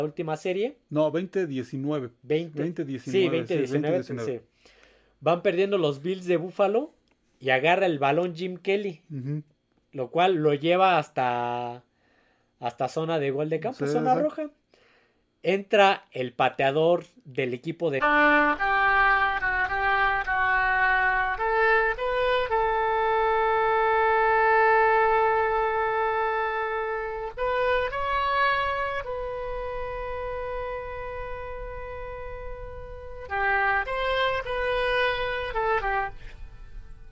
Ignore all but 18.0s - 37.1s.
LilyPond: \new Staff \with { instrumentName = "oboe" } { \time 4/4 \tempo 4 = 106 d'4 g'4. fis'8 g'4 | fis'2 a'4 b'4 | a'1~ | a'1~ |
a'8 b'4 cis''2 b'8~ | b'1~ | b'2. g'4 | c''4 b'2 a'8 g'8 | }